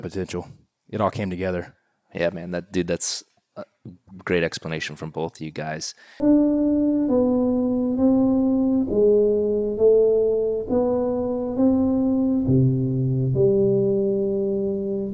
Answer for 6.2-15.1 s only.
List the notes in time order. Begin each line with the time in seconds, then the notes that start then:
6.20 D4
7.08 B3
7.97 C4
8.90 G#3
9.77 A3
10.69 B3
11.56 C4
12.47 C3
13.34 G3